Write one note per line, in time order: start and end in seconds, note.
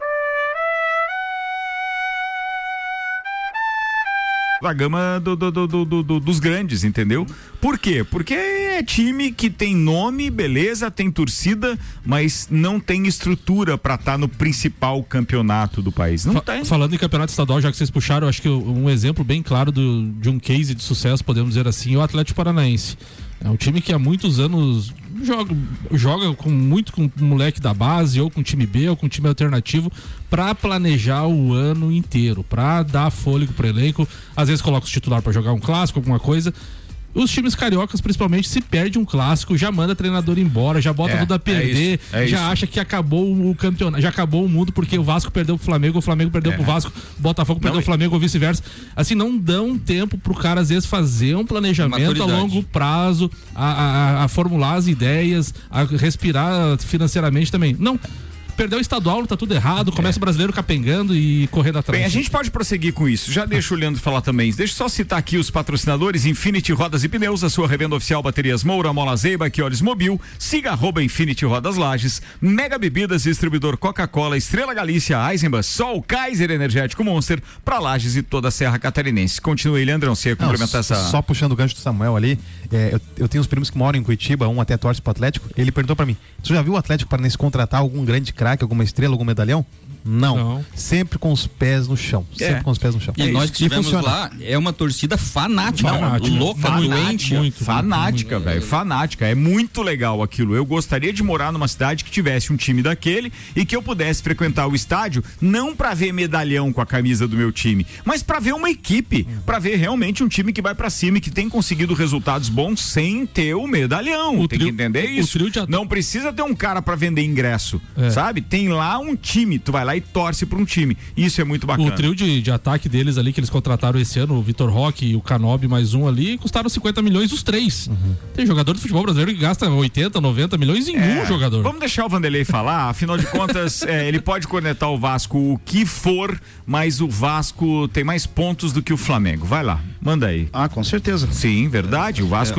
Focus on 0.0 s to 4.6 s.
0.00 0.54 D5
0.54 1.08 E5
1.08 3.24 F#5
3.24 3.51 G5
3.53 4.05 A5
4.05 4.59 G5